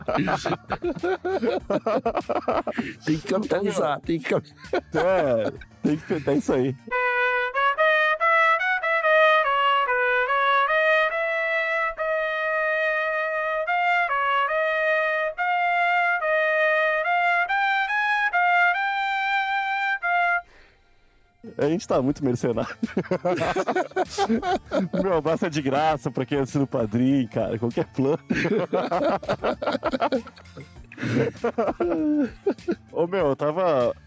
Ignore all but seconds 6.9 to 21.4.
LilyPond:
\new Staff \with { instrumentName = "trumpet" } { \time 4/4 \tempo 4 = 142 b'4. cis''8 dis''4 e''4 | fis''8 e''8 dis''4 cis''4 b'4 | cis''4 dis''4 e''2 | dis''1 |
f''4 cis''4 dis''2 | f''2 dis''2 | f''4 g''4 gis''4 f''4 | g''2. f''4 | }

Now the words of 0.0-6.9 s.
Tem que capitalizar, tem que capitalizar. É, tem que é isso aí.